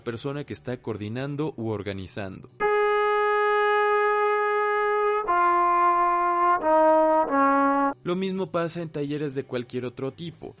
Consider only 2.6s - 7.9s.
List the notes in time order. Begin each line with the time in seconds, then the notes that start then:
2.60 G#4
5.27 F4
6.60 D#4
7.27 C#4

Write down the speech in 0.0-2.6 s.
persona que está coordinando u organizando.